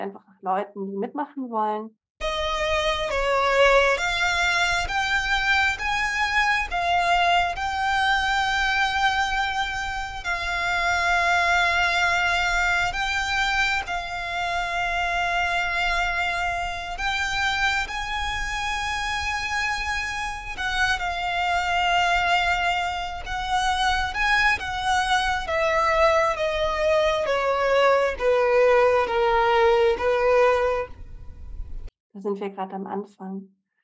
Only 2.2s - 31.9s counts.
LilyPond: \new Staff \with { instrumentName = "violin" } { \time 4/4 \tempo 4 = 67 dis''4 cis''4 f''4 g''4 | gis''4 f''4 g''2~ | g''4 f''2. | g''4 f''2.~ |
f''8 g''4 gis''2~ gis''8~ | gis''8 fis''8 f''2~ f''8 fis''8~ | fis''8 gis''8 fis''4 e''4 dis''4 | cis''4 b'4 ais'4 b'4 | }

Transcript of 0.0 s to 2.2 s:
einfach nach Leuten, die mitmachen wollen.